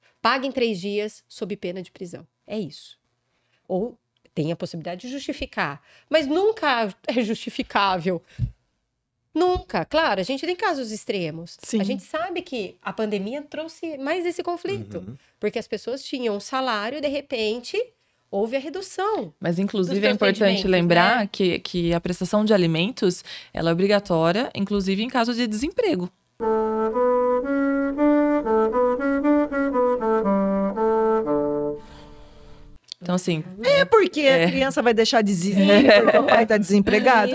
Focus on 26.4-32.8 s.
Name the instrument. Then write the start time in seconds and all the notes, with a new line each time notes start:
bassoon
26.40 A3
26.91 B3
27.41 C#4
27.96 D4
28.43 A3
28.71 B3
28.97 C#4
29.21 D4
29.51 C#4
29.71 B3
30.00 A3
30.22 G3
30.74 A3
31.23 D3